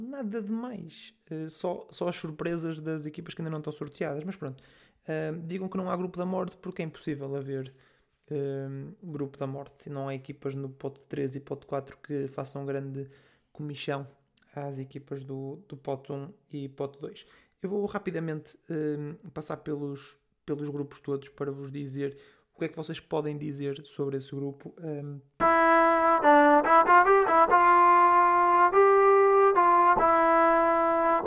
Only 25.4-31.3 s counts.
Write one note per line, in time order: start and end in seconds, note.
25.40 26.22 E4
26.22 26.63 D4
26.64 26.85 E4
26.86 27.05 F4
27.05 27.26 G4
27.27 27.48 E4
27.50 28.72 F4
28.72 29.55 G4
29.55 29.97 F4
29.98 31.23 E4